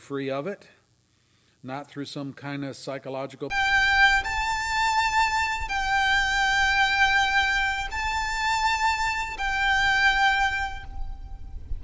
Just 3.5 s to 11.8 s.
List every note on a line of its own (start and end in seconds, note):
3.50 4.23 G5
4.24 5.68 A5
5.68 7.88 G5
7.91 9.37 A5
9.37 10.84 G5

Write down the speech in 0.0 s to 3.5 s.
free of it, not through some kind of psychological